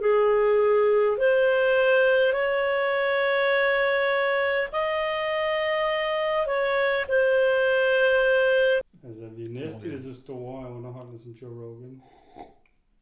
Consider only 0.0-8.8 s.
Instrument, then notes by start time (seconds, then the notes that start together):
clarinet
0.00 G#4
1.17 C5
2.33 C#5
4.72 D#5
6.46 C#5
7.08 C5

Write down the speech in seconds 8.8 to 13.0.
Altså, vi er næsten lige så store og underholdende som Joe Rogan.